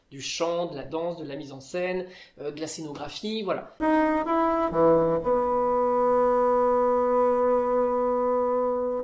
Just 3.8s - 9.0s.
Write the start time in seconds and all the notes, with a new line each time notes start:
3.80 D#4
4.25 E4
4.71 E3
5.23 B3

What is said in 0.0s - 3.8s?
Du chant, de la danse, de la mise en scène, euh, de la scénographie, voilà.